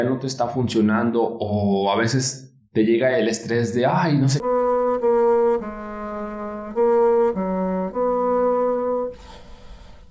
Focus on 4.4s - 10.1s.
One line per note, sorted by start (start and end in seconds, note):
4.40 4.99 B3
5.00 5.59 A#3
5.60 6.74 G#3
6.74 7.33 A#3
7.34 7.92 F#3
7.92 9.10 B3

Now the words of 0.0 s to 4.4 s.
no te está funcionando o a veces te llega el estrés de, ay, no sé